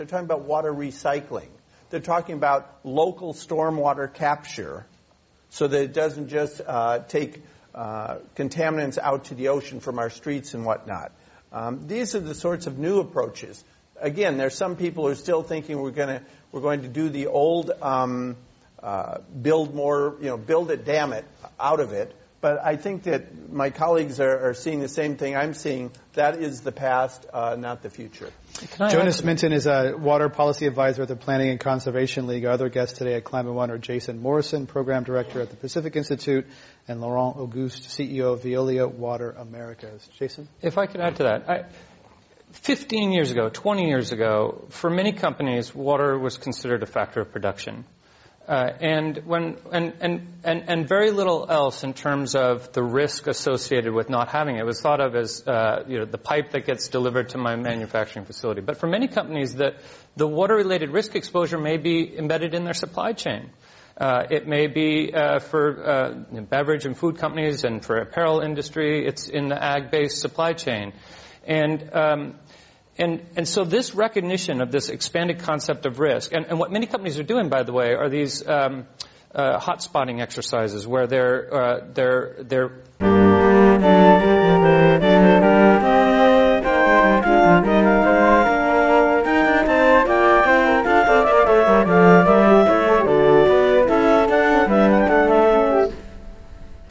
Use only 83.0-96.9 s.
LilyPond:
<<
  \new Staff \with { instrumentName = "clarinet" } { \time 4/4 \tempo 4 = 149 g'2 d''2 | c''4 d''8 c''8 ais'4 dis''4~ | dis''4 g''4. f''4 dis''8 | f''2.~ f''8 g''8~ |
g''8 a''4 g''2 f''8~ | f''8 e''16 f''16 e''4 f''4 e''4~ | e''4 d''2 e''4 | fis''4 e''8 fis''16 g''16 fis''8 e''4. | }
  \new Staff \with { instrumentName = "flute" } { \time 4/4 d'2 a'4 ais'4~ | ais'4 a'4 g'2~ | g'4 c''4. f'4 ais'8~ | ais'8 c''4 ais'2~ ais'8~ |
ais'8 c''4 d''4 c''8 ais'8 a'8 | d''4 cis''4 d''2 | cis''4 a'4 b'4 a'4~ | a'4 b'4 a'4. g'8 | }
  \new Staff \with { instrumentName = "horn" } { \time 4/4 ais2 d'4 g'4~ | g'4 d'2 c'4~ | c'4 dis'4. d'4 dis'8~ | dis'4. d'2 dis'8~ |
dis'4. f'4 e'4 f'8 | a'8 ais'8 a'8 ais'8 a'4 ais'8 g'8 | e'8 a'16 g'16 fis'2 e'4 | d'8 cis'8 d'2 cis'4 | }
  \new Staff \with { instrumentName = "cello" } { \time 4/4 g,4 g4 fis4 g8 f8 | e4 fis4 g4 c'4~ | c'4 ais8 gis8 g8 gis8 f8 g8~ | g8 gis4 ais2 dis'8 |
d'8 c'4 ais4 c'4 d'8 | c'8 ais8 a8 g8 f4 g4 | a4 d4 b4 cis'4 | d'4 g4 a2 | }
>>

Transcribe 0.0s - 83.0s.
They're talking about water recycling. They're talking about local stormwater capture so that it doesn't just uh, take uh, contaminants out to the ocean from our streets and whatnot. Um, these are the sorts of new approaches. Again, there's some people who are still thinking we're going to we're going to do the old um, uh, build more, you know, build it, damn it, out of it. But I think that my colleagues are, are seeing the same thing I'm seeing. That is the past, uh, not the future. Jonas Minton is a water policy advisor at the Planning and Conservation League. Our other guests today at Climate One are Jason Morrison, program director at the Pacific Institute, and Laurent Auguste, CEO of Veolia Water Americas. Jason? If I could add to that. I, 15 years ago, 20 years ago, for many companies, water was considered a factor of production. Uh, and when and, and and and very little else in terms of the risk associated with not having it. was thought of as uh, you know the pipe that gets delivered to my manufacturing facility. But for many companies, the the water-related risk exposure may be embedded in their supply chain. Uh, it may be uh, for uh, beverage and food companies, and for apparel industry, it's in the ag-based supply chain. And um, and, and so this recognition of this expanded concept of risk, and, and what many companies are doing, by the way, are these um, uh, hot spotting exercises where they're, uh, they're, they're